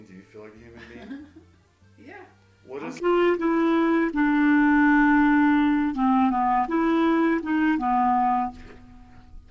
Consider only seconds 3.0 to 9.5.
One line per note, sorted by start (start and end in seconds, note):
3.00 3.37 F4
3.37 4.10 E4
4.13 5.94 D4
5.94 6.30 C4
6.30 6.66 B3
6.67 7.40 E4
7.42 7.77 D#4
7.77 8.50 B3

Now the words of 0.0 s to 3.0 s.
Do you feel like a human being? Yeah. What I'm is it?